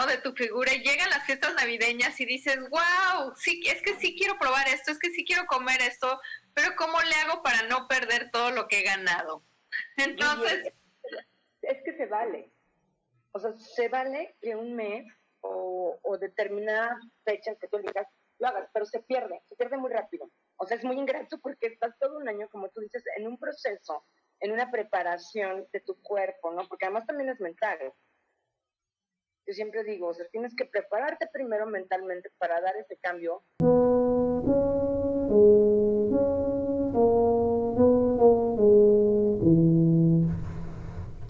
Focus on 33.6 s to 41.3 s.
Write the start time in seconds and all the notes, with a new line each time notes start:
33.60 B3
34.46 C#4
35.29 G#3
36.10 C#4
36.93 A#3
37.76 B3
38.18 A#3
38.56 G#3
39.41 E3